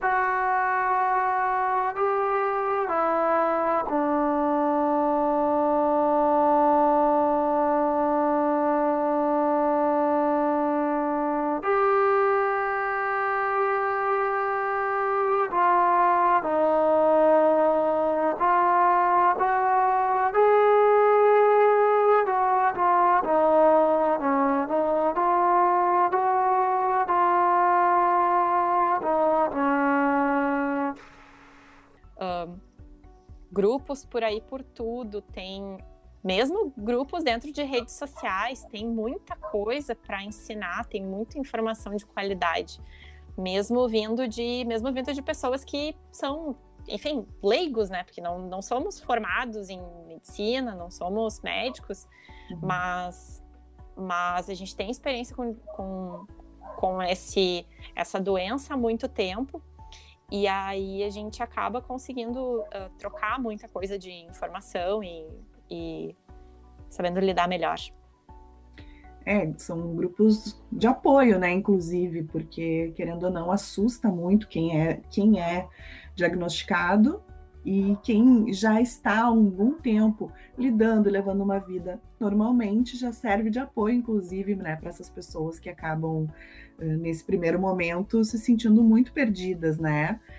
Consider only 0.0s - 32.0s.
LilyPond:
\new Staff \with { instrumentName = "trombone" } { \time 4/4 \tempo 4 = 62 fis'2 g'4 e'4 | d'1~ | d'1 | g'1 |
f'4 dis'2 f'4 | fis'4 gis'2 fis'8 f'8 | dis'4 cis'8 dis'8 f'4 fis'4 | f'2 dis'8 cis'4. | }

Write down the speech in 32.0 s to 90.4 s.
uh, grupos por aí por tudo, tem mesmo grupos dentro de redes sociais, tem muita coisa para ensinar, tem muita informação de qualidade, mesmo vindo de mesmo vindo de pessoas que são, enfim, leigos, né? Porque não, não somos formados em medicina, não somos médicos, uhum. mas mas a gente tem experiência com, com com esse, essa doença há muito tempo. E aí a gente acaba conseguindo uh, trocar muita coisa de informação e, e sabendo lidar melhor. É, são grupos de apoio, né, inclusive, porque querendo ou não assusta muito quem é quem é diagnosticado e quem já está há algum tempo lidando, levando uma vida normalmente, já serve de apoio, inclusive, né, para essas pessoas que acabam, nesse primeiro momento, se sentindo muito perdidas, né?